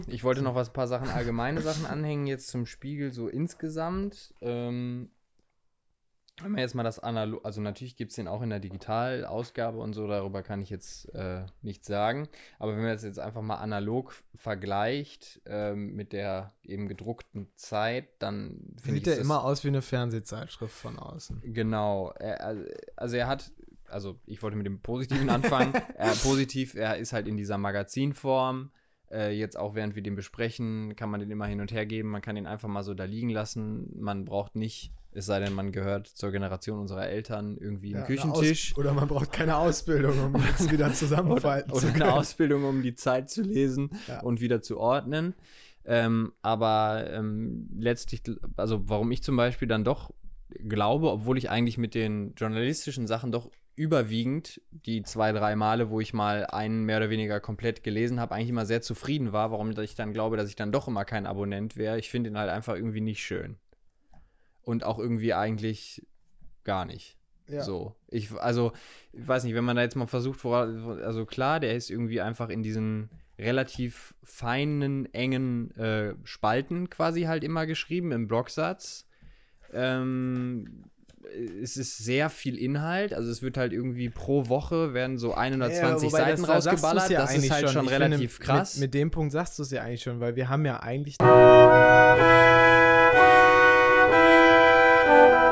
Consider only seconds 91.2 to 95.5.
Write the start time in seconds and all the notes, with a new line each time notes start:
91.20 B2 D#4 F#4 D#5
91.68 B4 F#5
92.16 E4 G#5
93.12 D#4 F#4 F#5
94.09 E4 G5
95.06 B3 D4
95.31 E4